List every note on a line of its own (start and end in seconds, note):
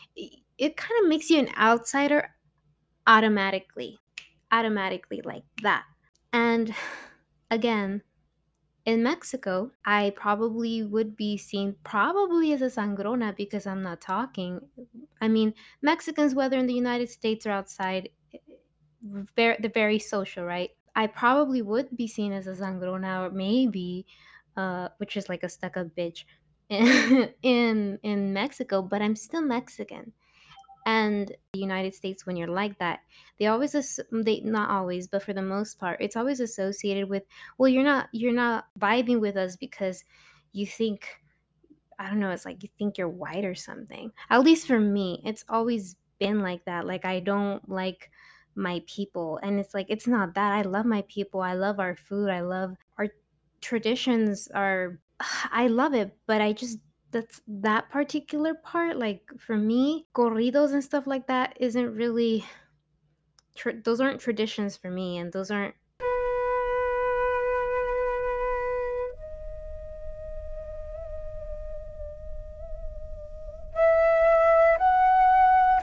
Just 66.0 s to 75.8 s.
66.00 69.10 B4
69.11 73.74 D#5
73.74 74.77 E5
74.77 75.81 F#5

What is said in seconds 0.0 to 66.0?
it kind of makes you an outsider automatically automatically like that and again in Mexico, I probably would be seen probably as a sangrona because I'm not talking. I mean, Mexicans, whether in the United States or outside, they're, they're very social, right? I probably would be seen as a sangrona or maybe, uh, which is like a stuck up bitch in in Mexico, but I'm still Mexican. And the United States, when you're like that, they always mm, they not always, but for the most part, it's always associated with well, you're not you're not vibing with us because you think I don't know, it's like you think you're white or something. At least for me, it's always been like that. Like I don't like my people, and it's like it's not that. I love my people. I love our food. I love our traditions. Are I love it, but I just that's that particular part like for me corridos and stuff like that isn't really those aren't traditions for me and those aren't